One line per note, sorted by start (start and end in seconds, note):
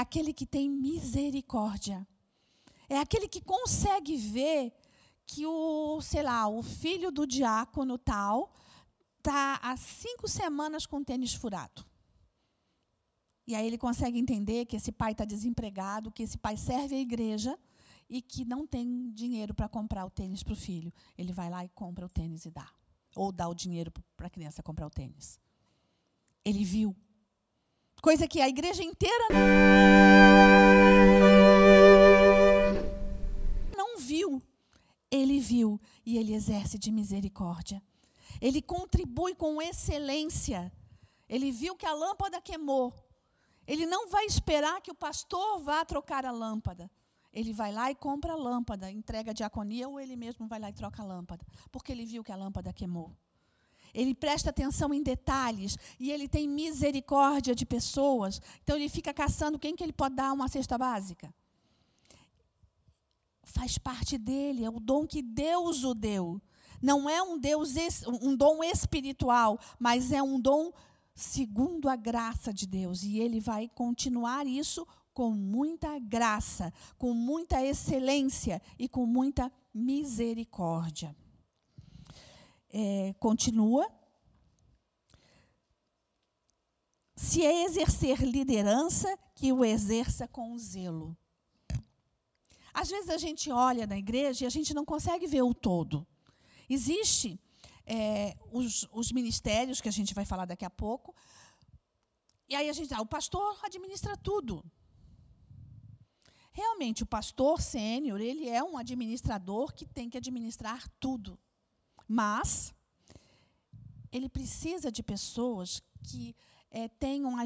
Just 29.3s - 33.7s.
29.30 32.74 G3
29.30 31.20 D4
29.30 32.74 B4
29.30 31.20 G5
31.20 32.74 G4
31.20 32.72 D5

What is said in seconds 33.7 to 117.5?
não viu. Ele viu e ele exerce de misericórdia. Ele contribui com excelência. Ele viu que a lâmpada queimou. Ele não vai esperar que o pastor vá trocar a lâmpada. Ele vai lá e compra a lâmpada, entrega a diaconia ou ele mesmo vai lá e troca a lâmpada, porque ele viu que a lâmpada queimou. Ele presta atenção em detalhes e ele tem misericórdia de pessoas. Então ele fica caçando quem que ele pode dar uma cesta básica faz parte dele, é o dom que Deus o deu. Não é um Deus um dom espiritual, mas é um dom segundo a graça de Deus, e ele vai continuar isso com muita graça, com muita excelência e com muita misericórdia. É, continua. Se é exercer liderança, que o exerça com zelo. Às vezes a gente olha na igreja e a gente não consegue ver o todo. Existe é, os, os, ministérios que a gente vai falar daqui a pouco. E aí a gente, ah, o pastor administra tudo. Realmente, o pastor sênior, ele é um administrador que tem que administrar tudo. Mas ele precisa de pessoas que é, tenham a